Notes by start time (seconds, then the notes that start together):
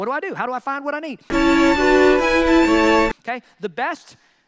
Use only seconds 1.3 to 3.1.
1.30 C#4 E4 C#5 A5
1.75 D4 F#4 B4
2.18 E4 G#5
2.46 A5
2.65 A3 C#5